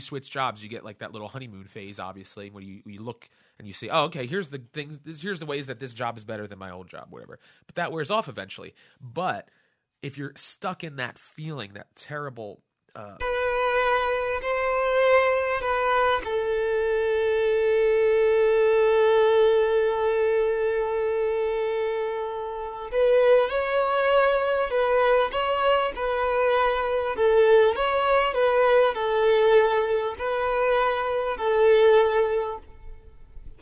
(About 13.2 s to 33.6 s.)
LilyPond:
\new Staff \with { instrumentName = "violin" } { \time 4/4 \tempo 4 = 99 b'2 c''2 | b'4 a'2.~ | a'1~ | a'1 |
b'4 cis''2 b'4 | cis''4 b'2 a'4 | cis''4 b'4 a'2 | b'2 a'2 | }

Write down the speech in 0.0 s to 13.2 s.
switch jobs you get like that little honeymoon phase obviously when you, you look and you see oh okay here's the things this, here's the ways that this job is better than my old job whatever. But that wears off eventually. But if you're stuck in that feeling that terrible uh,